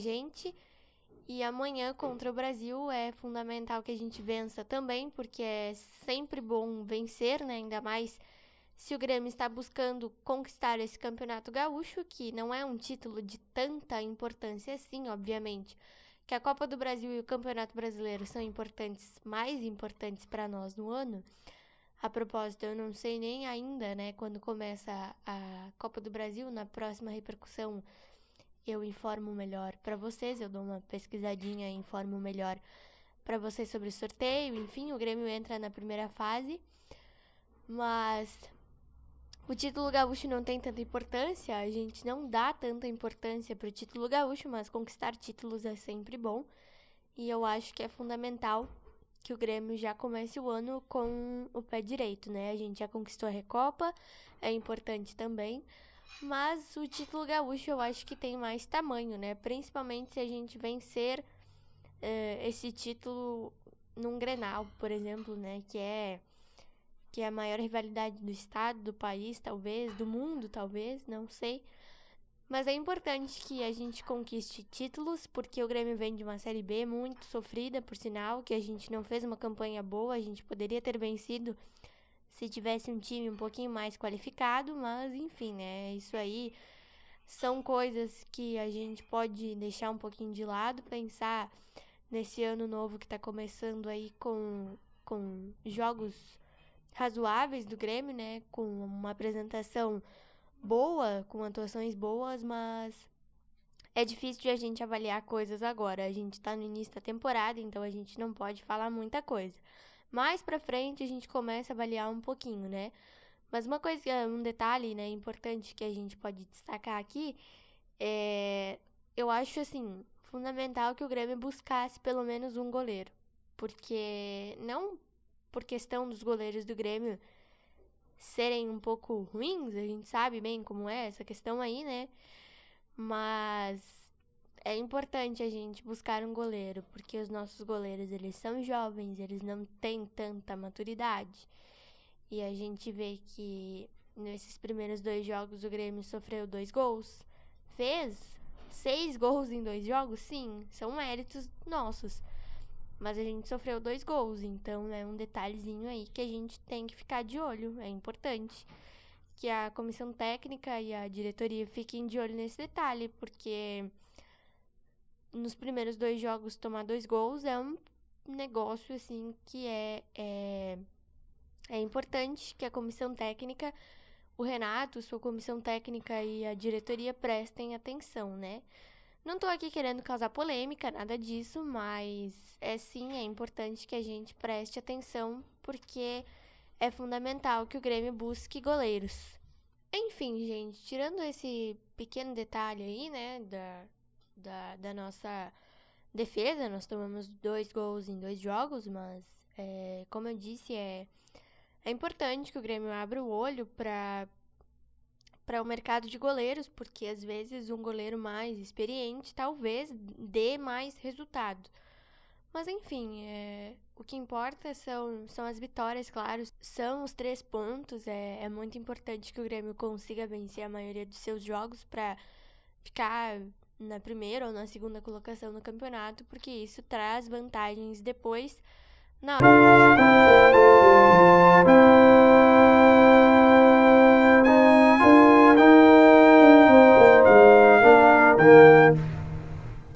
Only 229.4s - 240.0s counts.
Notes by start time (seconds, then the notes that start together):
229.40 D4 F4 A4 F5
229.96 C4 E4 C5 G5
230.26 A#3
230.52 A3 F4 A5
230.81 G3
231.09 F3
231.64 C4 E4 G5
234.43 D#4 G#5
234.99 D4 F4 A#4
235.56 D#4 G5
236.41 D4
236.67 C4 C5
236.97 A#3
237.24 G#3 F5
237.80 A#3 D4 A#4
238.37 D#3 A#3 G5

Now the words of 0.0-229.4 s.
gente. E amanhã contra o Brasil é fundamental que a gente vença também, porque é sempre bom vencer, né? Ainda mais se o Grêmio está buscando conquistar esse campeonato gaúcho, que não é um título de tanta importância assim, obviamente, que a Copa do Brasil e o Campeonato Brasileiro são importantes, mais importantes para nós no ano. A propósito, eu não sei nem ainda, né, quando começa a Copa do Brasil, na próxima repercussão eu informo melhor para vocês, eu dou uma pesquisadinha e informo melhor para vocês sobre o sorteio, enfim, o Grêmio entra na primeira fase. Mas o título gaúcho não tem tanta importância, a gente não dá tanta importância para o título gaúcho, mas conquistar títulos é sempre bom. E eu acho que é fundamental que o Grêmio já comece o ano com o pé direito, né? A gente já conquistou a Recopa, é importante também. Mas o título gaúcho eu acho que tem mais tamanho, né? Principalmente se a gente vencer uh, esse título num Grenal, por exemplo, né? Que é que é a maior rivalidade do estado, do país, talvez, do mundo, talvez, não sei. Mas é importante que a gente conquiste títulos, porque o Grêmio vem de uma Série B muito sofrida, por sinal, que a gente não fez uma campanha boa, a gente poderia ter vencido se tivesse um time um pouquinho mais qualificado, mas enfim, né? Isso aí são coisas que a gente pode deixar um pouquinho de lado, pensar nesse ano novo que está começando aí com, com jogos razoáveis do Grêmio, né? Com uma apresentação boa, com atuações boas, mas é difícil de a gente avaliar coisas agora. A gente tá no início da temporada, então a gente não pode falar muita coisa. Mais pra frente a gente começa a avaliar um pouquinho, né? Mas uma coisa, um detalhe, né, importante que a gente pode destacar aqui é eu acho assim, fundamental que o Grêmio buscasse pelo menos um goleiro. Porque não por questão dos goleiros do Grêmio serem um pouco ruins, a gente sabe bem como é essa questão aí, né? Mas é importante a gente buscar um goleiro, porque os nossos goleiros, eles são jovens, eles não têm tanta maturidade. E a gente vê que nesses primeiros dois jogos o Grêmio sofreu dois gols. Fez seis gols em dois jogos? Sim, são méritos nossos. Mas a gente sofreu dois gols, então é um detalhezinho aí que a gente tem que ficar de olho, é importante. Que a comissão técnica e a diretoria fiquem de olho nesse detalhe, porque nos primeiros dois jogos tomar dois gols é um negócio assim que é, é, é importante que a comissão técnica, o Renato, sua comissão técnica e a diretoria prestem atenção, né? Não tô aqui querendo causar polêmica, nada disso, mas é sim, é importante que a gente preste atenção, porque é fundamental que o Grêmio busque goleiros. Enfim, gente, tirando esse pequeno detalhe aí, né, da, da, da nossa defesa, nós tomamos dois gols em dois jogos, mas, é, como eu disse, é, é importante que o Grêmio abra o olho para para o mercado de goleiros, porque às vezes um goleiro mais experiente talvez dê mais resultado. Mas enfim, é, o que importa são, são as vitórias, claro, são os três pontos. É, é muito importante que o Grêmio consiga vencer a maioria dos seus jogos para ficar na primeira ou na segunda colocação no campeonato, porque isso traz vantagens depois na